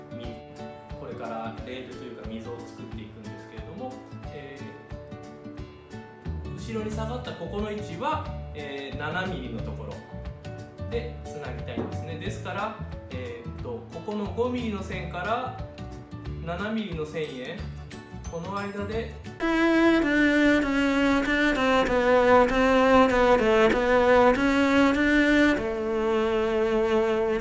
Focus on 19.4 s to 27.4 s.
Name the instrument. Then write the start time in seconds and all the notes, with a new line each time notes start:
cello
19.40 E4
20.02 D4
20.62 C#4
21.25 D4
21.55 C4
21.87 B3
22.49 C4
23.09 B3
23.39 A3
23.72 B3
24.35 C#4
24.94 D4
25.57 A3